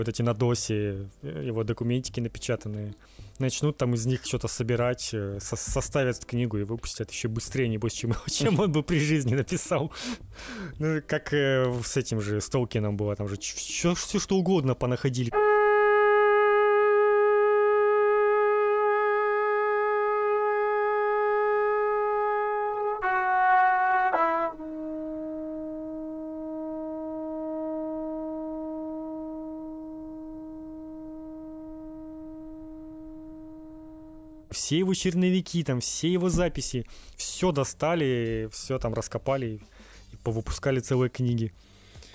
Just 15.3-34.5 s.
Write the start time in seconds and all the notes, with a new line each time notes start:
15.33 G#4
23.01 F#4
24.13 E4
24.52 D#4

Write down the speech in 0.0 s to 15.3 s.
вот эти на досе, его документики напечатанные. Начнут там из них что-то собирать, э, со- составят книгу и выпустят еще быстрее, небось, чем, чем он бы при жизни написал. Ну, как э, с этим же, с Толкином было, там же все, все что угодно понаходили,